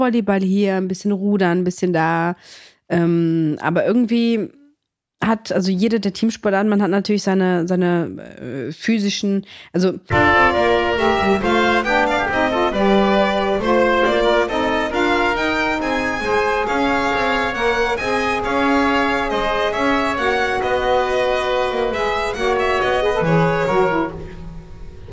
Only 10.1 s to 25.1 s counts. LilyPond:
<<
  \new Staff \with { instrumentName = "violin" } { \time 4/4 \tempo 4 = 137 d''2 e''4 f''4 | g''8 f''8 dis''4 d''2 | c''4 d''4 dis''4 f''4 | g''4 gis''2 f''4~ |
f''4 fis''4 gis''4 f''4~ | f''4 dis''4 e''4 fis''4 | dis''2. e''4 | fis''8 e''8 dis''4 cis''2 | }
  \new Staff \with { instrumentName = "oboe" } { \time 4/4 a'4 ais'2 c''4 | g'8 d''16 g'8. a'8 b'2 | c''4. ais'8 a'4 ais'4~ | ais'4 gis'4 c''4 cis''4~ |
cis''2 dis''4 cis''4~ | cis''4 c''4 cis''2 | b'1 | cis''4. b'4. ais'4 | }
  \new Staff \with { instrumentName = "saxophone" } { \time 4/4 f'2 g'4 f'4 | d'4 dis'8 f'8 g'2 | f'2 dis'4 f'4 | dis'2 gis'2~ |
gis'4 ais'4 gis'2~ | gis'2. fis'4~ | fis'2. gis'4 | fis'4. gis'16 a'16 gis'4 fis'8 e'8 | }
  \new Staff \with { instrumentName = "double bass" } { \time 4/4 d'8 c'8 ais4 a8 g8 a4 | b4 c'4 g2 | a4 ais4 c'4 d'4 | dis'4 c'4 gis4 cis'4 |
c'4 ais4 c'4 cis'4~ | cis'4 gis4 cis'4 ais4 | b2~ b8 ais8 gis4 | ais4 b4 e4 fis4 | }
>>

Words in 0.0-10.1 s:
Volleyball hier, ein bisschen Rudern, ein bisschen da. Ähm, aber irgendwie hat, also jede der Teamsportarten, man hat natürlich seine, seine äh, physischen, also